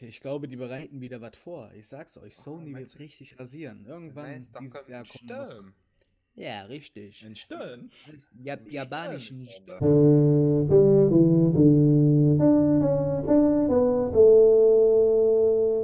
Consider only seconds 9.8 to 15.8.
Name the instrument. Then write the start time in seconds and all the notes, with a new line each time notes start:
tuba
9.80 D3
10.69 G3
11.10 E3
11.55 D3
12.39 D4
12.80 C#4
13.27 D4
13.68 B3
14.13 A3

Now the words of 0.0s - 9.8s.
Ich glaube, die bereiten wieder was vor. Ich sag's euch, Sony meinst wird du- richtig rasieren. Irgendwann meinst doch dieses Jahr noch. Sturm. Ja, richtig. Ein Sturm. Ja, Ein japanischen Sturm.